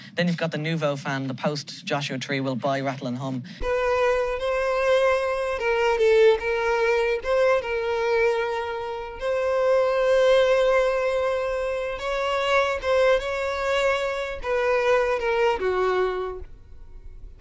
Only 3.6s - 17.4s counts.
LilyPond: \new Staff \with { instrumentName = "violin" } { \time 4/4 \tempo 4 = 150 b'2 c''2~ | c''4 ais'4 a'4 ais'4~ | ais'4 c''4 ais'2~ | ais'2 c''2~ |
c''1~ | c''4 cis''2 c''4 | cis''2. b'4~ | b'4 ais'4 fis'2 | }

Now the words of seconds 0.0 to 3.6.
Then you've got the Nouveau fan, the post Joshua Tree will buy Rattle and Hum